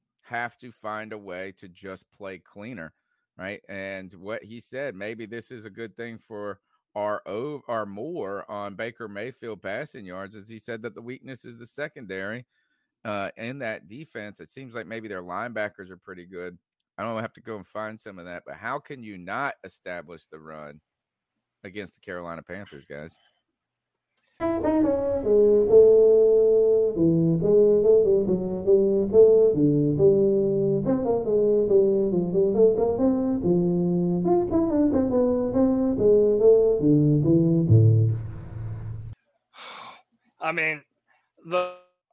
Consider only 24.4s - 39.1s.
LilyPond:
\new Staff \with { instrumentName = "tuba" } { \time 4/4 \tempo 4 = 140 e'8 dis'8 cis'4 gis4 a4~ | a2 e4 gis4 | a8 g8 fis4 g4 a4 | d4 g2 c'8 ais8 |
gis4 g4 f8 g8 a8 ais8 | c'4 f2 f'8 e'8 | d'8 c'8 b4 c'4 gis4 | a4 d4 e4 a,4 | }